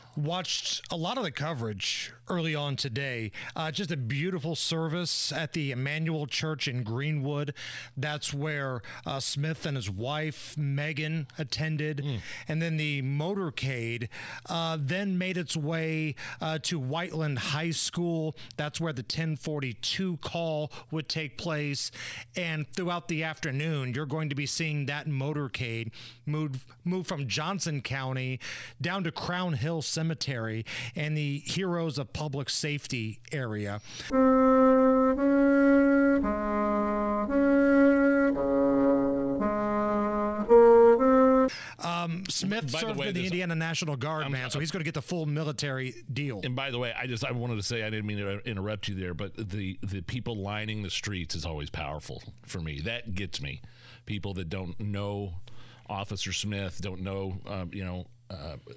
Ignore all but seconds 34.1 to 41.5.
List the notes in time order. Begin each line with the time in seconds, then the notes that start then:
34.10 C4
35.15 C#4
36.22 G#3
37.27 C#4
38.33 C#3
39.38 G#3
40.48 A#3
40.97 C4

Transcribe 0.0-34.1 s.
watched a lot of the coverage early on today. Uh, just a beautiful service at the Emmanuel Church in Greenwood. That's where uh, Smith and his wife, Megan, attended. Mm. And then the motorcade uh, then made its way uh, to Whiteland High School. That's where the 1042 call would take place. And throughout the afternoon, you're going to be seeing that motorcade move, move from Johnson County down to Crown Hill Cemetery and the Heroes of Public Safety area.